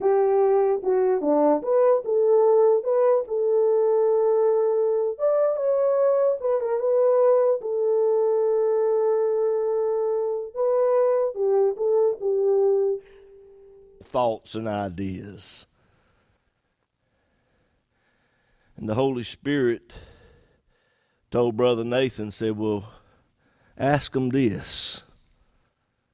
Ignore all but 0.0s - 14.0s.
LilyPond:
\new Staff \with { instrumentName = "horn" } { \time 4/4 \tempo 4 = 148 g'2 fis'4 d'4 | b'4 a'2 b'4 | a'1~ | a'8. d''4 cis''2 b'16~ |
b'16 ais'8 b'2 a'4~ a'16~ | a'1~ | a'2 b'2 | g'4 a'4 g'2 | }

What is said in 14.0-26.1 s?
thoughts and ideas. And the Holy Spirit told Brother Nathan, said, Well, ask them this.